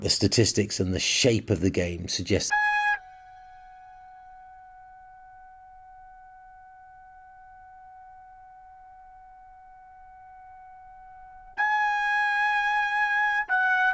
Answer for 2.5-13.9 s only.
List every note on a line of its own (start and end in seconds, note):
2.50 2.96 G#5
2.96 11.53 F#5
11.56 13.47 G#5
13.48 13.93 F#5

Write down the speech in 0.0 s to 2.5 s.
the statistics and the shape of the game suggests